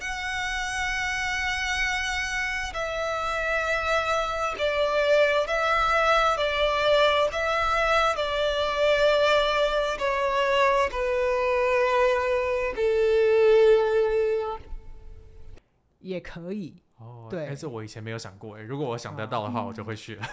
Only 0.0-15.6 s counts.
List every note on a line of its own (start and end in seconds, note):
0.00 2.73 F#5
2.73 4.55 E5
4.58 5.47 D5
5.47 6.37 E5
6.37 7.28 D5
7.32 8.16 E5
8.16 9.98 D5
9.98 10.89 C#5
10.91 12.73 B4
12.75 14.57 A4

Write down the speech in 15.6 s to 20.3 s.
也可以。哦，对，但是我以前没有想过，哎，如果我想得到的话，哦、我就会去了。